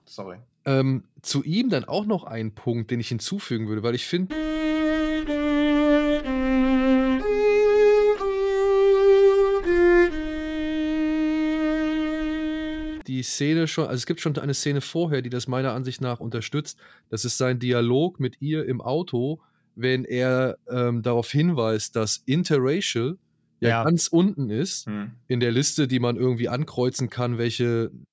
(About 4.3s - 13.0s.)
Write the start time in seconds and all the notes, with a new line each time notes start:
4.30 D#4
5.27 D4
6.24 C4
7.20 G#4
8.18 G4
9.64 F4
10.10 D#4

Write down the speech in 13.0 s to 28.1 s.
die Szene schon, also es gibt schon eine Szene vorher, die das meiner Ansicht nach unterstützt. Das ist sein Dialog mit ihr im Auto, wenn er ähm, darauf hinweist, dass Interracial ja, Ja. ganz unten ist Hm. in der Liste, die man irgendwie ankreuzen kann, welche,